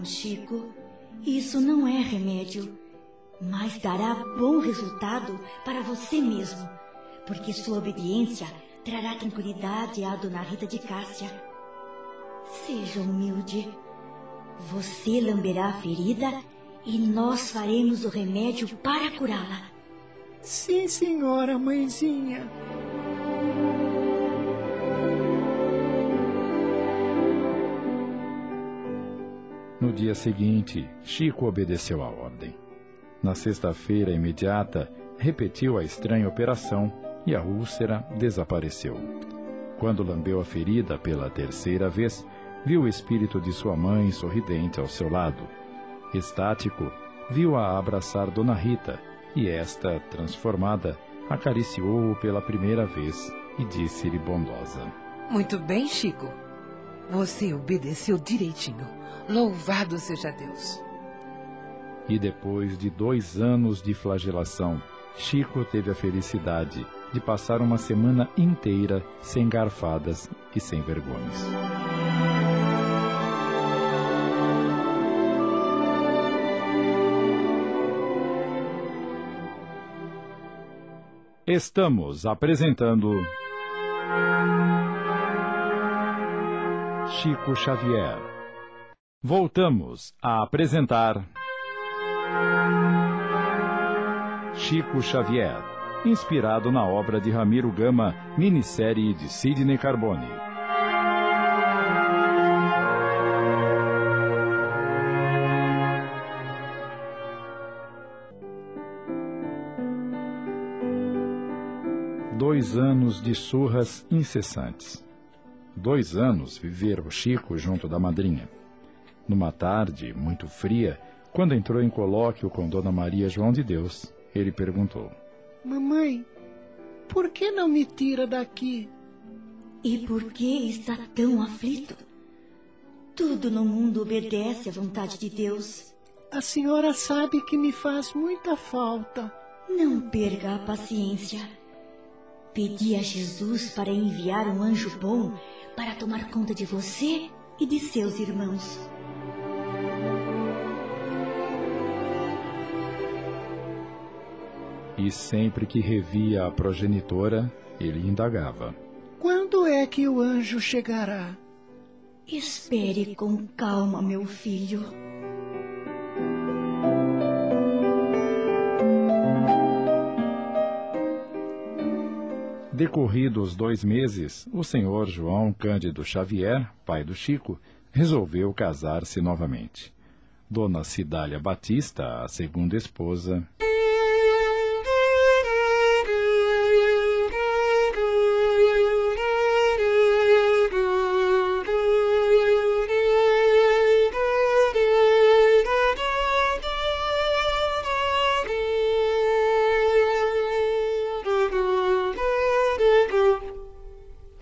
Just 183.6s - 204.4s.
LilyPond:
\new Staff \with { instrumentName = "violin" } { \time 4/4 \tempo 4 = 97 a'2 c''4 ais'4 | gis'2 ais'4 gis'4~ | gis'4 ais'4 gis'4. fis'8~ | fis'4 gis'2 a'4~ |
a'4 b'4 a'4. b'8 | cis''4 d''2 cis''4 | a'1~ | a'8 g'8 fis'4 b'4 a'8 g'8 | }